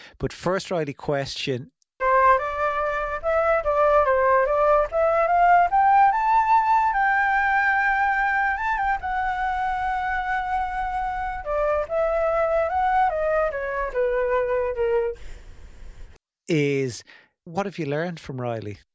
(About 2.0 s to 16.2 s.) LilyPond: \new Staff \with { instrumentName = "flute" } { \time 4/4 \tempo 4 = 146 c''4 d''2 e''4 | d''4 c''4 d''4 e''4 | f''4 g''4 a''2 | g''1 |
a''8 g''8 fis''2.~ | fis''2. d''4 | e''2 fis''4 dis''4 | cis''4 b'2 ais'4 | }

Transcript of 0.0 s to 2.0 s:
But first Reilly question